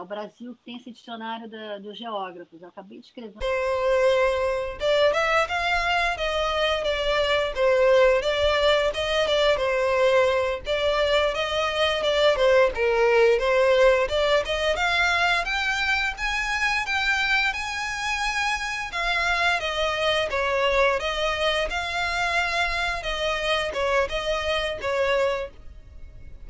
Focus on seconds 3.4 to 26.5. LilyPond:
\new Staff \with { instrumentName = "violin" } { \time 4/4 \tempo 4 = 87 c''2 d''8 e''8 f''4 | dis''4 d''4 c''4 d''4 | dis''8 d''8 c''4. d''4 dis''8~ | dis''8 d''8 c''8 ais'4 c''4 d''8 |
dis''8 f''4 g''4 gis''4 g''8~ | g''8 gis''2 f''4 dis''8~ | dis''8 cis''4 dis''4 f''4.~ | f''8 dis''4 cis''8 dis''4 cis''4 | }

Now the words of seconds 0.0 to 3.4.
o Brasil, que tem esse dicionário da, dos geógrafos. Eu acabei de escrever